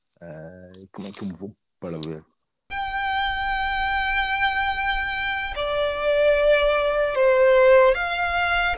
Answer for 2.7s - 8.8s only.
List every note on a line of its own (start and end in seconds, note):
2.70 5.54 G5
5.55 7.15 D5
7.15 7.94 C5
7.94 8.76 F5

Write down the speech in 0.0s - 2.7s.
Uh, como é que eu me vou perder?